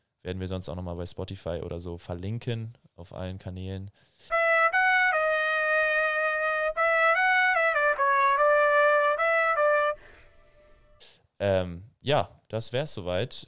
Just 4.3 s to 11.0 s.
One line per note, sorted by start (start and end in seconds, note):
4.30 4.71 E5
4.72 5.12 F#5
5.12 6.74 D#5
6.75 7.15 E5
7.15 7.55 F#5
7.55 7.74 E5
7.74 7.94 D5
7.97 8.37 C#5
8.37 9.17 D5
9.17 9.56 E5
9.56 9.96 D5